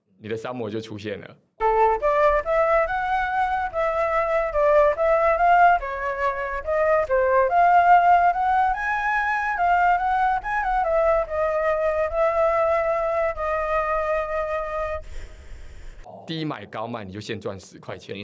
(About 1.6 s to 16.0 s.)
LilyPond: \new Staff \with { instrumentName = "flute" } { \time 4/4 \tempo 4 = 143 a'4 d''4 e''4 fis''4~ | fis''4 e''2 d''4 | e''4 f''4 cis''2 | dis''4 c''4 f''2 |
fis''4 gis''2 f''4 | fis''4 gis''8 fis''8 e''4 dis''4~ | dis''4 e''2. | dis''1 | }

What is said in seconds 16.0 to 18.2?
低买高卖，你就现赚十块钱。